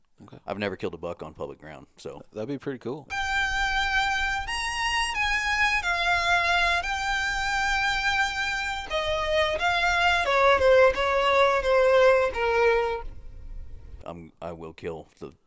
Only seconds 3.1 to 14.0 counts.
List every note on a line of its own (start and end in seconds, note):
3.10 4.46 G5
4.47 5.14 A#5
5.14 5.82 G#5
5.82 6.82 F5
6.82 8.87 G5
8.90 9.58 D#5
9.59 10.25 F5
10.25 10.58 C#5
10.58 10.93 C5
10.94 11.62 C#5
11.62 12.30 C5
12.34 13.02 A#4